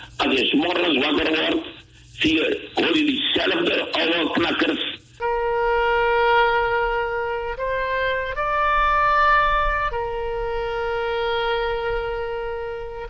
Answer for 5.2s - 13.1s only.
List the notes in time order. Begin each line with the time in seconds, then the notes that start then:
5.20 A#4
7.57 C5
8.35 D5
9.91 A#4